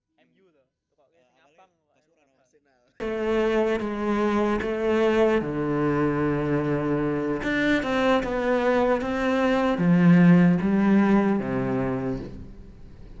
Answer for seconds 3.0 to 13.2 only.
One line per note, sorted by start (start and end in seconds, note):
3.00 3.80 A3
3.80 4.60 G#3
4.61 5.41 A3
5.41 7.41 D3
7.43 7.83 D4
7.83 8.23 C4
8.23 9.01 B3
9.01 9.77 C4
9.77 10.57 F3
10.61 11.39 G3
11.39 12.19 C3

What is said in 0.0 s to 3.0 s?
MU tuh tuh kok kayak Eh, sing abang ana Arsenal